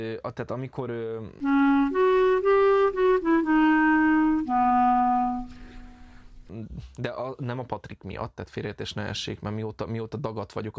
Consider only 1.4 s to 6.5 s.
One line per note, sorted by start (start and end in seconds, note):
1.40 1.91 C#4
1.91 2.41 F#4
2.41 2.92 G4
2.93 3.18 F#4
3.21 3.42 E4
3.42 4.44 D#4
4.44 5.46 B3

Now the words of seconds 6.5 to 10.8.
de a, nem a Patrik miatt, tehát félreértés ne essék, mert mióta, mióta dagat vagyok,